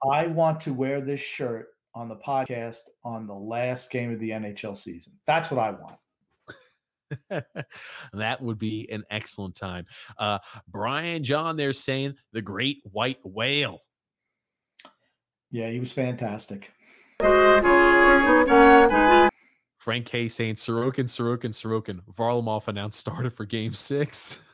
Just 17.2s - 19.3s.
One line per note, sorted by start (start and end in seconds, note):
17.20 17.63 G#3
17.20 17.60 F#4
17.20 17.62 C5
17.20 17.62 D#5
17.60 18.05 C#3
17.60 18.22 F4
17.60 18.45 G#4
17.60 18.46 C#5
18.06 18.25 C#4
18.22 18.46 B3
18.22 18.43 D#4
18.45 18.90 A#3
18.45 18.86 C#4
18.45 18.88 C#5
18.45 18.88 F#5
18.88 19.29 G#3
18.88 19.07 D#4
18.88 19.29 B4
18.88 19.29 G#5
19.07 19.28 F4